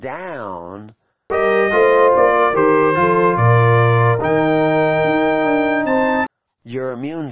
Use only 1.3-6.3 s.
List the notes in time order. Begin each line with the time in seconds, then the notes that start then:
1.30 G3 G4 A#4 D#5
1.71 A3 F4 C5
2.16 A#3 D5
2.36 A#4
2.53 D#3 G4 C5
2.94 F3 F4 A4
3.36 A#2 A#4 D5
4.20 D#3 D#4 G5
5.04 D#4
5.44 D4
5.85 C4 C5 A5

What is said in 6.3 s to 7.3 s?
your immune